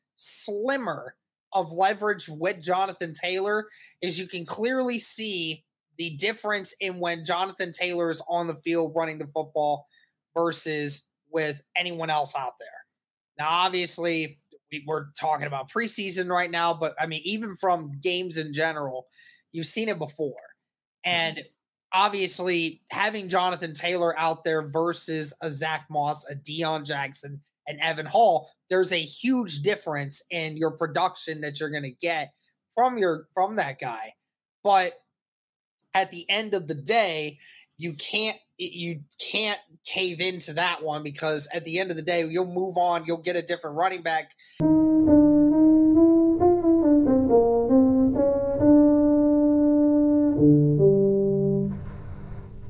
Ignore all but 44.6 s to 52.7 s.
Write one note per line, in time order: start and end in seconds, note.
44.60 45.04 D#4
45.07 45.50 D4
45.50 45.94 D#4
45.94 46.38 E4
46.40 46.62 F4
46.62 46.82 E4
46.82 47.04 D4
47.05 47.28 C4
47.29 47.68 A#3
47.68 48.12 C4
48.15 48.59 C#4
48.59 50.35 D4
50.38 50.77 D3
50.77 51.66 G3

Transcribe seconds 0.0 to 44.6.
slimmer of leverage with Jonathan Taylor is you can clearly see the difference in when Jonathan Taylor is on the field running the football versus with anyone else out there. Now, obviously, we, are talking about preseason right now, but I mean, even from games in general, you've seen it before. And mm-hmm. Obviously, having Jonathan Taylor out there versus a Zack Moss, a Deon Jackson, and Evan Hull, there's a huge difference in your production that you're going to get from your from that guy. But at the end of the day, you can't you can't cave into that one because at the end of the day, you'll move on, you'll get a different running back,